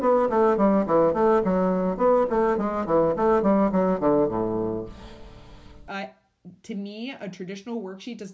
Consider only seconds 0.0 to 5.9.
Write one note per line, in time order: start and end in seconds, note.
0.00 0.29 B3
0.29 0.57 A3
0.57 0.85 G3
0.86 1.13 E3
1.13 1.42 A3
1.44 1.97 F#3
1.97 2.25 B3
2.29 2.57 A3
2.57 2.86 G#3
2.86 3.14 E3
3.16 3.42 A3
3.42 3.71 G3
3.71 3.99 F#3
3.99 4.28 D3
4.28 4.85 A2